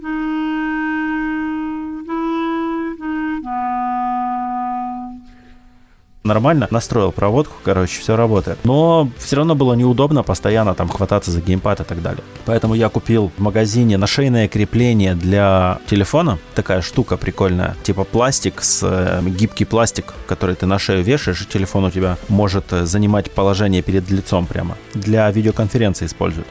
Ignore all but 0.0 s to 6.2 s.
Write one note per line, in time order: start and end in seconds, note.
0.00 2.05 D#4
2.05 2.96 E4
2.96 3.41 D#4
3.41 5.23 B3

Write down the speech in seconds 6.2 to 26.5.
нормально. Настроил проводку, короче, все работает. Но все равно было неудобно постоянно там хвататься за геймпад и так далее. Поэтому я купил в магазине нашейное крепление для телефона, такая штука прикольная. Типа пластик, с э, гибкий пластик, который ты на шею вешаешь, и телефон у тебя может э, занимать положение перед лицом прямо. Для видеоконференции используют.